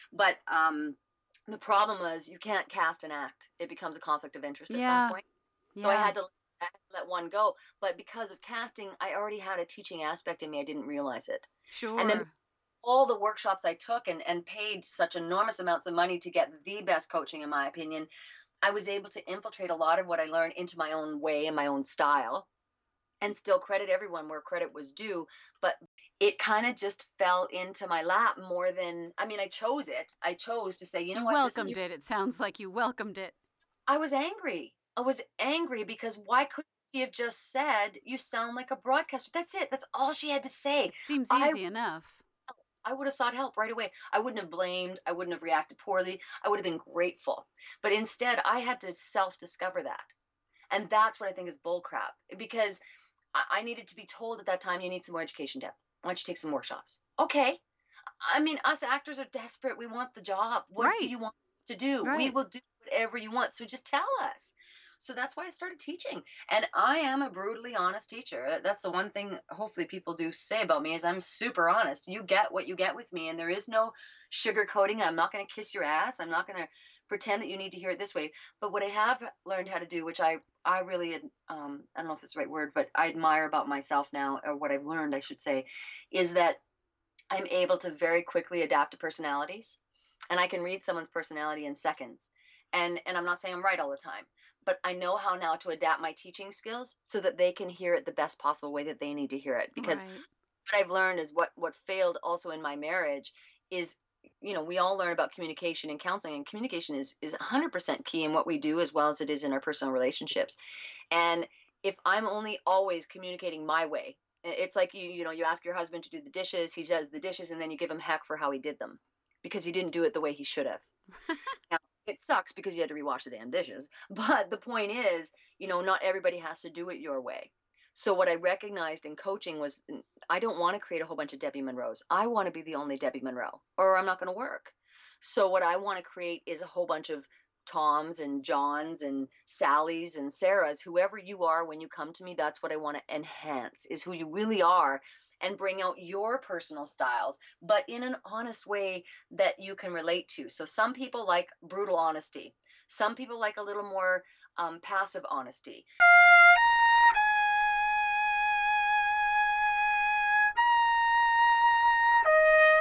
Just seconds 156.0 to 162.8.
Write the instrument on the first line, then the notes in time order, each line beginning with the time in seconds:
trumpet
156.00 F5
156.56 A#5
157.14 G#5
160.56 A#5
162.24 D#5